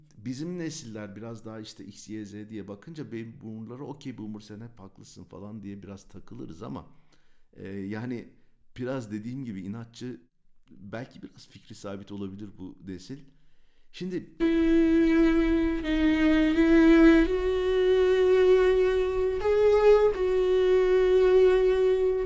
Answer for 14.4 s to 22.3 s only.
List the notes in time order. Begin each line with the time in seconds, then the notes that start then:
14.40 E4
15.83 D#4
16.54 E4
17.25 F#4
19.40 G#4
20.14 F#4